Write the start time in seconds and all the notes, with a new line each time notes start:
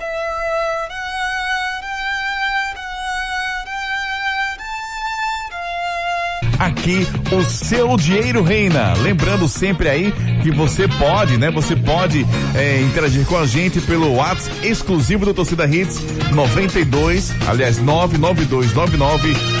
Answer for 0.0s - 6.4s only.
0.00 E5
0.89 F#5
1.81 G5
2.76 F#5
3.65 G5
4.58 A5
5.50 F5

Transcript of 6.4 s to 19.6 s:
Aqui o seu dinheiro reina. Lembrando sempre aí que você pode, né? Você pode é, interagir com a gente pelo WhatsApp exclusivo do Torcida Hits 92, aliás 99299